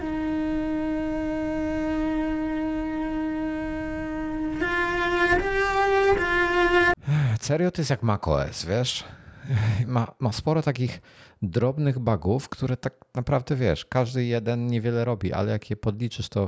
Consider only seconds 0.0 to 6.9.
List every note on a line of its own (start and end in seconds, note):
0.00 4.61 D#4
4.61 5.38 F4
5.39 6.16 G4
6.18 6.94 F4